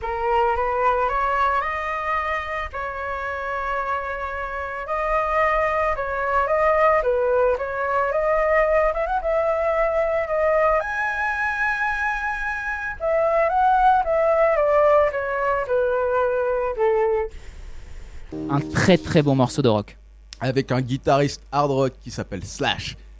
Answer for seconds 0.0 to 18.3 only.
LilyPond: \new Staff \with { instrumentName = "flute" } { \time 4/4 \tempo 4 = 111 ais'4 b'4 cis''4 dis''4~ | dis''4 cis''2.~ | cis''4 dis''2 cis''4 | dis''4 b'4 cis''4 dis''4~ |
dis''8 e''16 fis''16 e''2 dis''4 | gis''1 | e''4 fis''4 e''4 d''4 | cis''4 b'2 a'4 | }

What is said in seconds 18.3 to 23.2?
Un très très bon morceau de rock. Avec un guitariste hard rock qui s'appelle Slash,